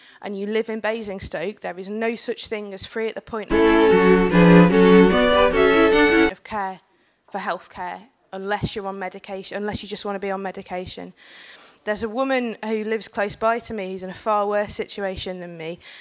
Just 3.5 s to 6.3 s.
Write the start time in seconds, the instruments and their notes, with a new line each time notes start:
3.50 cello A3, viola C#4, violin E4 A4
3.89 cello F#3, violin F#4
4.30 cello F3, viola D4, violin G#4 B4
4.68 cello F#3, viola C#4, violin F#4 A4
5.10 viola B3, cello B3, violin D5
5.33 viola G4, violin B4
5.51 cello C#4, viola F#4, violin A4 E5
5.73 viola E4
5.91 viola D4, cello D4, violin F#5
6.10 cello C#4, viola E4